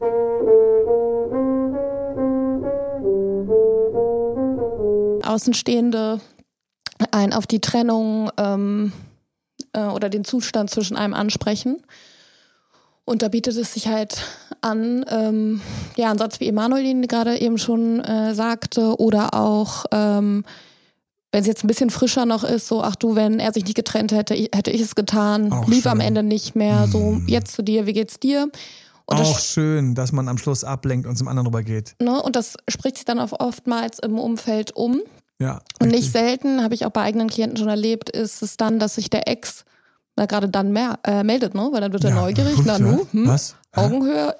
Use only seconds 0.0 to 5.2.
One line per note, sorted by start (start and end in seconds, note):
0.01 0.44 A#3
0.45 0.85 A3
0.85 1.29 A#3
1.31 1.72 C4
1.72 2.15 C#4
2.16 2.60 C4
2.62 3.02 C#4
3.02 3.45 G3
3.48 3.91 A3
3.93 4.35 A#3
4.35 4.57 C4
4.57 4.77 A#3
4.77 5.20 G#3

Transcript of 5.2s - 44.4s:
Außenstehende ein auf die Trennung ähm, äh, oder den Zustand zwischen einem ansprechen. Und da bietet es sich halt an, ähm, ja, ein Satz wie Emanuel ihn gerade eben schon äh, sagte, oder auch, ähm, wenn es jetzt ein bisschen frischer noch ist, so, ach du, wenn er sich nicht getrennt hätte, hätte ich es getan, auch lief schön. am Ende nicht mehr, so, hm. jetzt zu dir, wie geht's dir? Und auch schön, dass man am Schluss ablenkt und zum anderen rübergeht. Ne? Und das spricht sich dann auch oftmals im Umfeld um. Ja. Und nicht selten, habe ich auch bei eigenen Klienten schon erlebt, ist es dann, dass sich der Ex da gerade dann mehr, äh, meldet, ne? Weil dann wird er ja, neugierig. Na nu, hm, Was? Augenhöhe